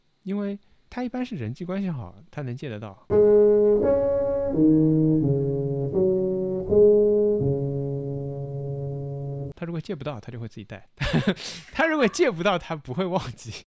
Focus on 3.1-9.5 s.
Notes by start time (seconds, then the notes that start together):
3.10 G#3
3.82 C#4
4.53 D#3
5.21 C#3
5.93 F#3
6.69 G#3
7.40 C#3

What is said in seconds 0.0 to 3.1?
因为。他一般是人际关系好，他能借得到。